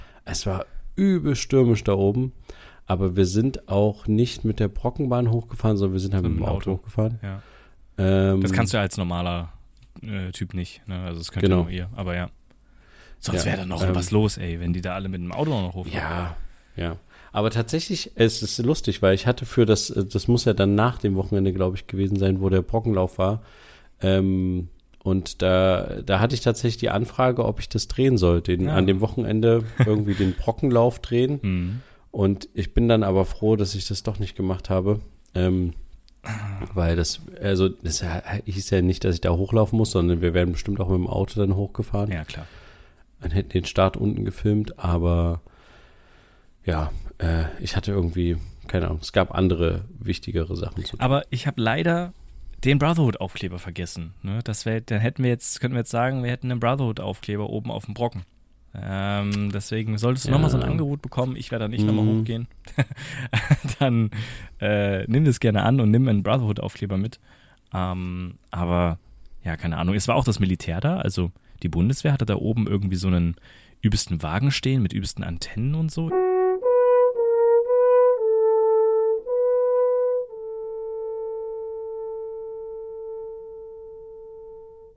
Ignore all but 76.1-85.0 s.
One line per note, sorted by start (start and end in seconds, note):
76.10 76.60 F#4
76.62 77.14 B4
77.15 77.65 A#4
77.65 78.17 B4
78.17 79.21 A4
79.26 80.29 B4
80.29 84.96 A4